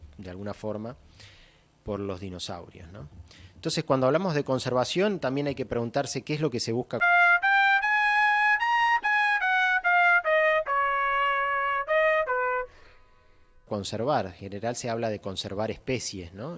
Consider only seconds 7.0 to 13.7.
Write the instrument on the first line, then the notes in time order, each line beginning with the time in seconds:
trumpet
7.00 F5
7.42 G5
7.81 G#5
8.59 A#5
9.03 G#5
9.40 F#5
9.83 F5
10.24 D#5
10.66 C#5
11.87 D#5
12.26 B4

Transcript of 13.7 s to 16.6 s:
conservar. En general se habla de conservar especies, ¿no?